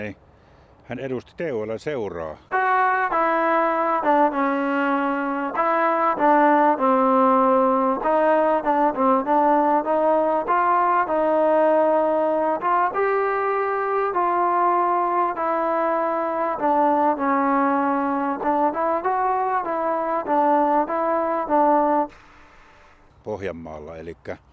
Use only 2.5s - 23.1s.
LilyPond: \new Staff \with { instrumentName = "trombone" } { \time 4/4 \tempo 4 = 98 fis'4 e'4. d'8 cis'4~ | cis'4 e'4 d'4 c'4~ | c'4 dis'4 d'8 c'8 d'4 | dis'4 f'4 dis'2~ |
dis'8 f'8 g'2 f'4~ | f'4 e'2 d'4 | cis'2 d'8 e'8 fis'4 | e'4 d'4 e'4 d'4 | }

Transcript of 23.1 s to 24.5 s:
Pohjanmaalla, eli